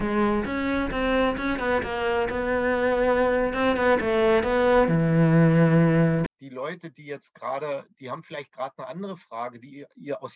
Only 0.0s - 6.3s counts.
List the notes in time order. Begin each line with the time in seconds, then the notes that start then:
0.00 G#3
0.45 C#4
0.90 C4
1.37 C#4
1.59 B3
1.83 A#3
2.29 B3
3.53 C4
3.76 B3
4.00 A3
4.43 B3
4.88 E3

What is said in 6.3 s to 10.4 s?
die Leute, die jetzt gerade, die haben vielleicht gerade eine andere Frage, die ihr aus